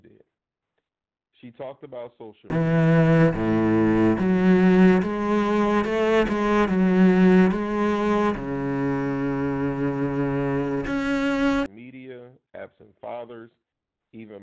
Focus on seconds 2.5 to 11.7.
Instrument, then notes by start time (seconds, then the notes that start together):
cello
2.50 E3
3.34 A2
4.18 F#3
5.02 G#3
5.84 A3
6.28 G#3
6.68 F#3
7.51 G#3
8.34 C#3
10.86 C#4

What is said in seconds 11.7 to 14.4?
media, absent fathers, even